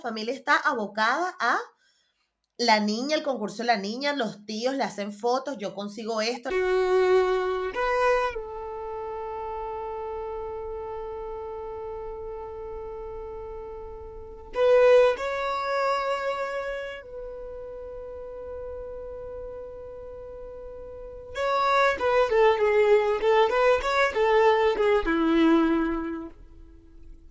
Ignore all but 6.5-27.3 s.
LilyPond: \new Staff \with { instrumentName = "violin" } { \time 4/4 \tempo 4 = 97 fis'2 b'4 a'4~ | a'1~ | a'1~ | a'4 b'4 cis''2~ |
cis''4 b'2.~ | b'1 | cis''4 b'8 a'8 gis'4 a'8 b'8 | cis''8 a'4 gis'8 e'2 | }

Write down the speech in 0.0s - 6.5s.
familia está abocada a la niña, el concurso de la niña, los tíos le hacen fotos, yo consigo esto,